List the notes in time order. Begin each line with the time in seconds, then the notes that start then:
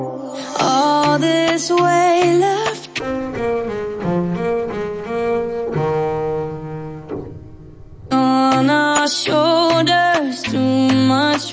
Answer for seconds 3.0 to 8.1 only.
3.00 C4
3.35 A#3
3.68 G#3
4.03 F3
4.35 A#3
4.71 G#3
5.05 A#3
5.75 D#3